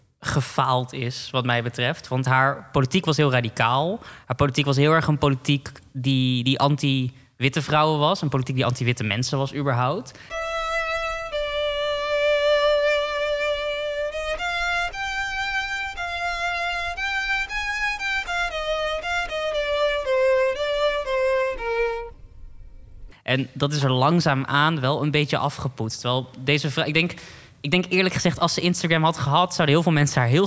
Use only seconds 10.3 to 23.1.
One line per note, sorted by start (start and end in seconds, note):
10.30 11.31 E5
11.31 14.11 D5
14.11 14.37 D#5
14.38 14.89 F5
14.92 15.95 G5
15.96 16.95 F5
16.95 17.47 G5
17.49 17.98 G#5
17.98 18.24 G5
18.27 18.50 F5
18.50 19.01 D#5
19.02 19.28 F5
19.29 19.53 D#5
19.53 20.04 D5
20.05 20.55 C5
20.55 21.05 D5
21.05 21.56 C5
21.58 22.09 A#4